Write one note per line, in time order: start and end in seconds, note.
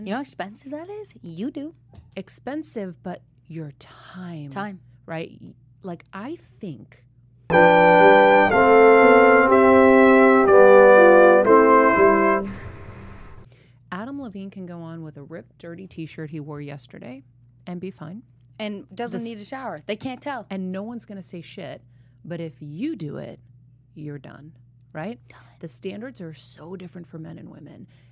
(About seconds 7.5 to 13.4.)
7.50 7.99 F3
7.50 8.50 D4
7.50 8.48 B4
7.50 8.50 G5
7.99 8.48 G3
8.49 9.01 A3
8.49 10.47 C4
8.49 9.47 A4
8.49 9.49 F5
9.01 9.48 B3
9.47 10.46 C4
9.47 10.95 G4
9.47 10.46 E5
10.46 11.43 G3
10.46 11.46 B3
10.46 11.44 D5
10.96 11.44 F4
11.43 11.93 A3
11.43 11.94 C4
11.43 12.42 E4
11.43 12.44 C5
11.94 12.45 G3
11.94 12.43 E4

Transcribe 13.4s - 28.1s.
Adam Levine can go on with a ripped, dirty t shirt he wore yesterday and be fine. And doesn't need a shower. They can't tell. And no one's going to say shit. But if you do it, you're done. Right? Done. The standards are so different for men and women.